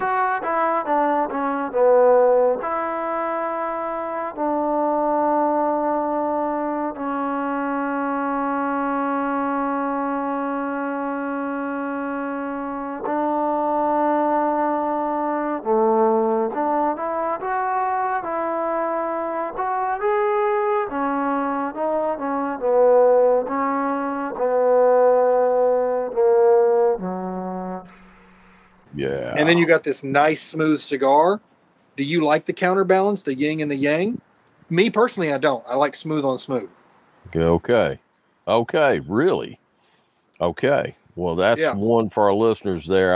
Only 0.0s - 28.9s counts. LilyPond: \new Staff \with { instrumentName = "trombone" } { \time 4/4 \tempo 4 = 69 fis'8 e'8 d'8 cis'8 b4 e'4~ | e'4 d'2. | cis'1~ | cis'2. d'4~ |
d'2 a4 d'8 e'8 | fis'4 e'4. fis'8 gis'4 | cis'4 dis'8 cis'8 b4 cis'4 | b2 ais4 fis4 | }